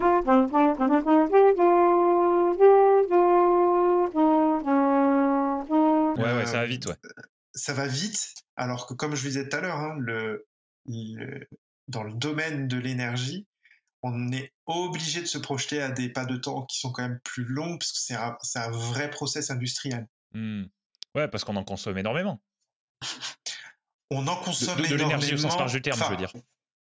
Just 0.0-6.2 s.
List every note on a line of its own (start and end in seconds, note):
0.00 0.24 F4
0.24 0.50 C4
0.51 0.76 D4
0.78 0.88 C4
0.88 1.01 D4
1.03 1.29 D#4
1.29 1.54 G4
1.54 2.55 F4
2.55 3.06 G4
3.06 4.08 F4
4.11 4.61 D#4
4.61 5.64 C#4
5.67 6.16 D#4